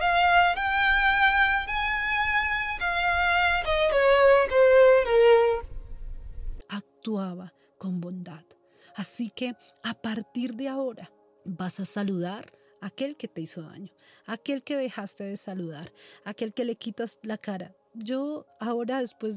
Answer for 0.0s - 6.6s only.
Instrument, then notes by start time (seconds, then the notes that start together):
violin
0.00 F5
0.55 G5
1.66 G#5
2.80 F5
3.65 D#5
3.91 C#5
4.50 C5
5.04 A#4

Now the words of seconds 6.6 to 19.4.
actuaba con bondad. Así que a partir de ahora vas a saludar a aquel que te hizo daño, a aquel que dejaste de saludar, a aquel que le quitas la cara. Yo ahora después